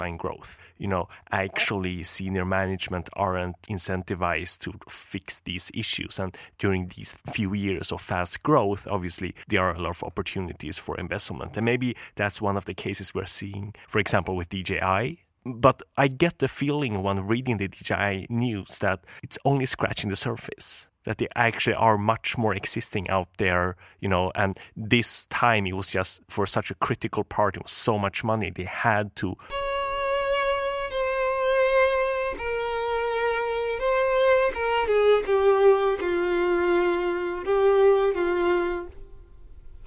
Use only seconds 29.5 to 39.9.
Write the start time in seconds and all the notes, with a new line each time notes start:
29.50 C#5
30.90 C5
32.38 A#4
33.79 C5
34.54 A#4
34.87 G#4
35.26 G4
36.00 F4
37.44 G4
38.15 F4